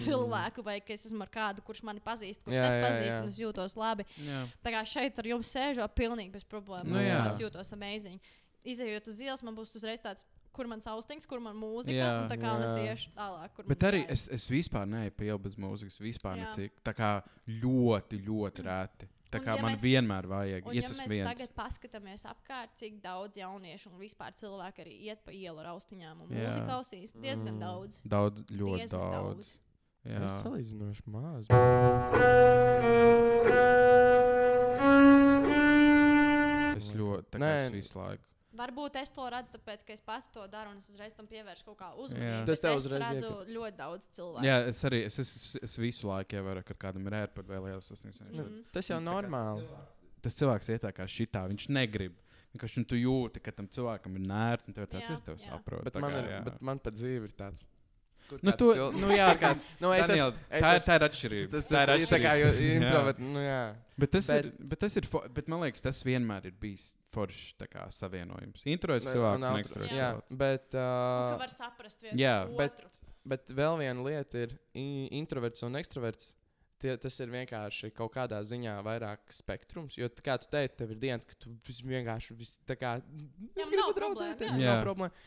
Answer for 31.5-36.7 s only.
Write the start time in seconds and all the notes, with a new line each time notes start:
31.50 B2
32.16 B3
32.81 A#3
33.49 B3
34.78 C#4
35.48 D4